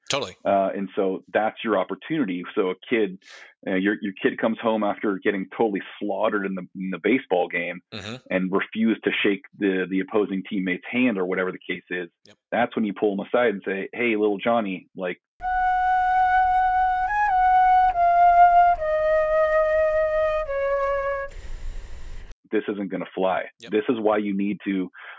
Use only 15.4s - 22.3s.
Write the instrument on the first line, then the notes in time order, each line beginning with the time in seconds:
flute
15.40 F#5
17.07 G#5
17.28 F#5
17.92 F5
18.77 D#5
20.46 C#5